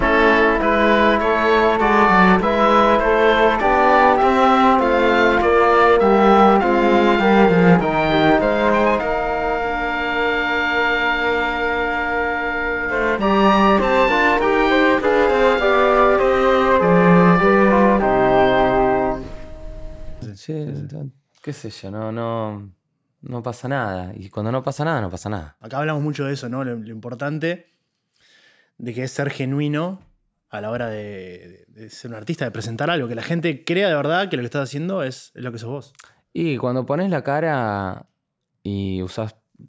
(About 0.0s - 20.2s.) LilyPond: <<
  \new Staff \with { instrumentName = "oboe" } { \time 4/4 \tempo 4 = 100 a'4 b'4 cis''4 d''4 | e''4 c''4 d''4 e''4 | f''4 d''4 e''4 f''4~ | f''4 g''4 f''8 g''16 gis''16 f''4~ |
f''1~ | f''2 ais''4 a''4 | g''4 f''2 dis''4 | d''2 c''2 | }
  \new Staff \with { instrumentName = "flute" } { \time 4/4 e'2 a'2 | b'4 a'4 g'2 | f'2 g'4 f'4 | g'8 gis'8 ais'8 g'8 c''4 ais'4~ |
ais'1~ | ais'4. c''8 d''4 c''8 ais'8~ | ais'8 c''8 b'8 c''8 d''4 c''4~ | c''4 b'4 g'2 | }
  \new Staff \with { instrumentName = "trombone" } { \time 4/4 cis'4 e'2 fis'4 | e'2 d'4 c'4~ | c'4 ais2 c'4 | ais4 dis'2. |
d'1~ | d'2 g'4. f'8 | g'4 gis'4 g'2 | gis'4 g'8 f'8 dis'2 | }
  \new Staff \with { instrumentName = "cello" } { \time 4/4 a4 gis4 a4 gis8 fis8 | gis4 a4 b4 c'4 | a4 ais4 g4 gis4 | g8 f8 dis4 gis4 ais4~ |
ais1~ | ais4. a8 g4 c'8 d'8 | dis'4 d'8 c'8 b4 c'4 | f4 g4 c2 | }
>>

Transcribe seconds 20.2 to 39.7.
Sí, sí, sí. Che, qué sé yo, no, no, no pasa nada. Y cuando no pasa nada, no pasa nada. Acá hablamos mucho de eso, ¿no? Lo, lo importante de que es ser genuino a la hora de, ser un artista, de presentar algo, que la gente crea de verdad que lo que estás haciendo es, lo que sos vos. Y cuando pones la cara y usas